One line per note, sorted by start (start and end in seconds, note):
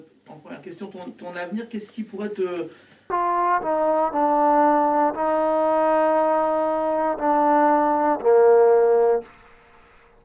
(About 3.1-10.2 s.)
3.10 3.61 F4
3.61 4.12 D#4
4.12 5.13 D4
5.14 7.17 D#4
7.18 8.19 D4
8.20 9.22 A#3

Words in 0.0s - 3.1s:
en première question, ton, avenir, qu'est-ce qui pourrait te,